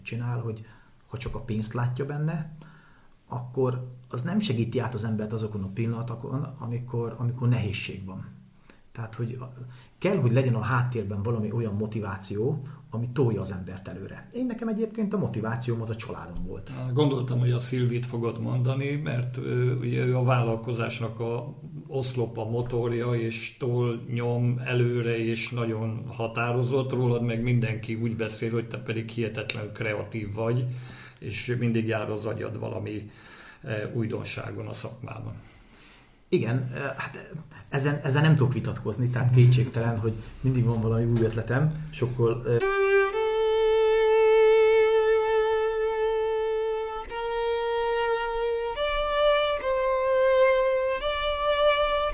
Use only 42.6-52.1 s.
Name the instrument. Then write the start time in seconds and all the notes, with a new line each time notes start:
violin
42.60 G4
43.13 A4
47.09 A#4
48.75 D5
49.61 C5
51.00 D5